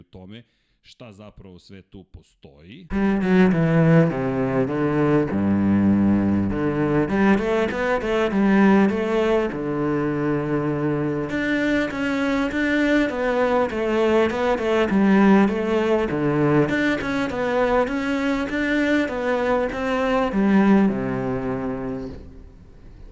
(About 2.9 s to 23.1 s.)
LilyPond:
\new Staff \with { instrumentName = "cello" } { \time 4/4 \tempo 4 = 100 g8 fis8 e4 c4 d4 | g,2 d4 g8 a8 | b8 a8 g4 a4 d4~ | d2 d'4 cis'4 |
d'4 b4 a4 b8 a8 | g4 a4 d4 d'8 cis'8 | b4 cis'4 d'4 b4 | c'4 g4 c2 | }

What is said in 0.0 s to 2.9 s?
tome šta zapravo sve tu postoji.